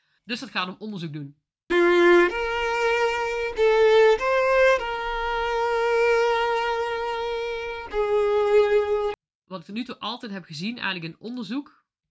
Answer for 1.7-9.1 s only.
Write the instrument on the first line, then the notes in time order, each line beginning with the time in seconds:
violin
1.70 F4
2.29 A#4
3.56 A4
4.19 C5
4.78 A#4
7.91 G#4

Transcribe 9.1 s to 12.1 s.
Wat ik tot nu toe altijd heb gezien, eigenlijk in onderzoek,